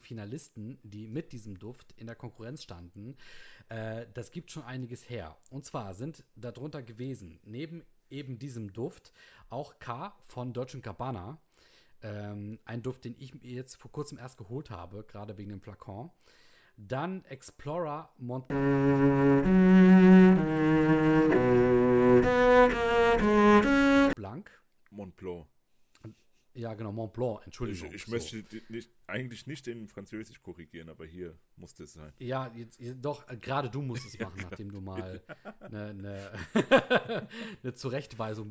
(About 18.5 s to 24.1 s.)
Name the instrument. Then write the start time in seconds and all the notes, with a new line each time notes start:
cello
18.50 C#3
19.44 F#3
20.36 D#3
21.34 B2
22.23 B3
22.72 A#3
23.20 G#3
23.63 C#4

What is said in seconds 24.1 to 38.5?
Blanc. Mont Blanc. Ja, genau, Mont Blanc, Entschuldigung. Ich, ich so. möchte nicht, eigentlich nicht in Französisch korrigieren, aber hier musste es sein. Ja, jetzt, doch, äh, gerade du musst es machen, nachdem du mal eine, eine, eine Zurechtweisung